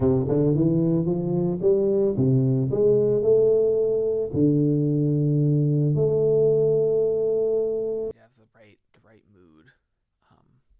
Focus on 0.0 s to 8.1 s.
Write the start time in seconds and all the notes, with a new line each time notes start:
0.00 C3
0.28 D3
0.55 E3
1.05 F3
1.61 G3
2.16 C3
2.71 G#3
3.22 A3
4.33 D3
5.95 A3